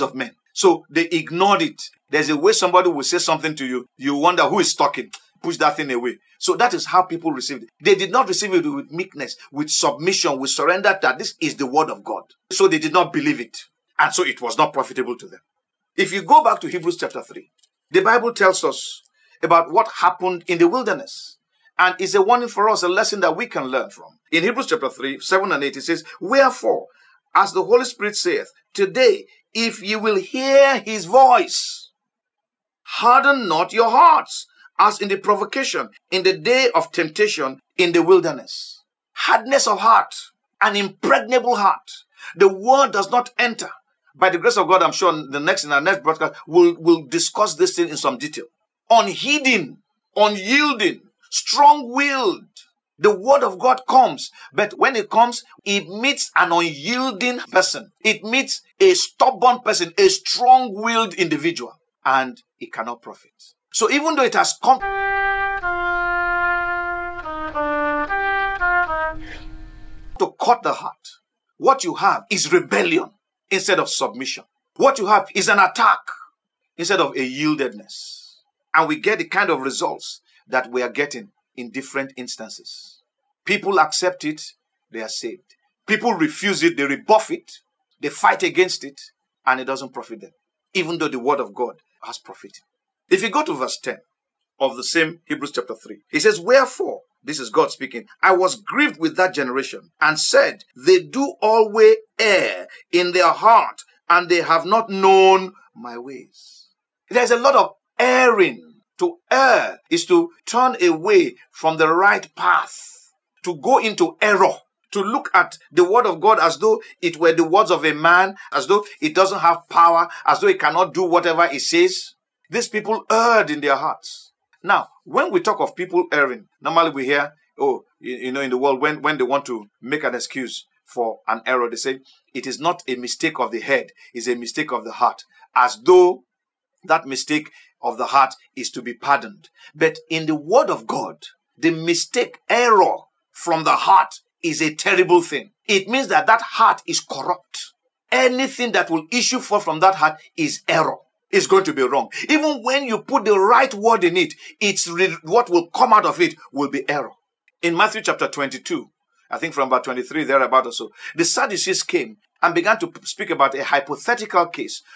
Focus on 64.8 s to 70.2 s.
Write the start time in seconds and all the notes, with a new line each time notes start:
64.80 G4
65.61 F4
67.23 D#4
67.53 D4
68.08 G4
68.59 F4
68.86 D#4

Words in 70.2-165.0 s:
to cut the heart, what you have is rebellion instead of submission. What you have is an attack instead of a yieldedness. And we get the kind of results that we are getting in different instances. People accept it, they are saved. People refuse it, they rebuff it, they fight against it, and it doesn't profit them, even though the word of God has profited. If you go to verse 10 of the same Hebrews chapter 3, he says, Wherefore, this is God speaking, I was grieved with that generation and said, They do always err in their heart, and they have not known my ways. There's a lot of erring. To err is to turn away from the right path, to go into error, to look at the word of God as though it were the words of a man, as though it doesn't have power, as though it cannot do whatever it says. These people erred in their hearts. Now, when we talk of people erring, normally we hear, oh, you, you know, in the world, when, when they want to make an excuse for an error, they say it is not a mistake of the head, it's a mistake of the heart. As though that mistake of the heart is to be pardoned. But in the word of God, the mistake, error from the heart is a terrible thing. It means that that heart is corrupt. Anything that will issue forth from that heart is error. Is going to be wrong. Even when you put the right word in it, it's re- what will come out of it will be error. In Matthew chapter 22, I think from about 23 thereabout or so, the Sadducees came and began to speak about a hypothetical case